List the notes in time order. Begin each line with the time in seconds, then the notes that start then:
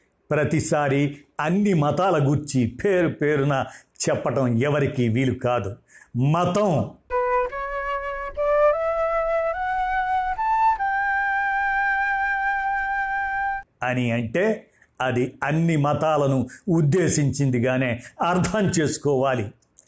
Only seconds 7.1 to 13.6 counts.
7.10 B4
7.50 C#5
8.36 D5
8.72 E5
9.53 F#5
10.36 A5
10.78 G5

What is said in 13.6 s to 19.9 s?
అని అంటే అది అన్ని మతాలను ఉద్దేశించిందిగానే అర్థం చేసుకోవాలి.